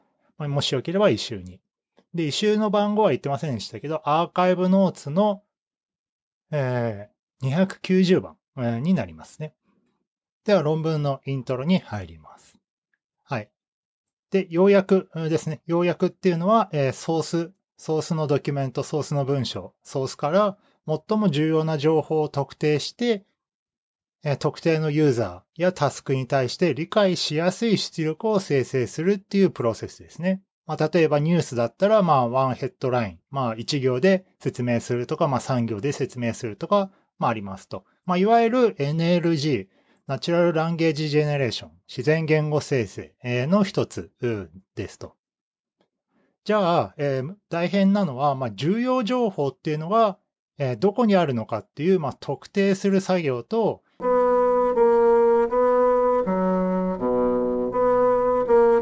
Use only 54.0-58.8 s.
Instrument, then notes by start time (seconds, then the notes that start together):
bassoon
54.00 B3
54.74 A#3
55.49 B3
56.25 F#3
56.97 B2
57.71 B3
58.47 A#3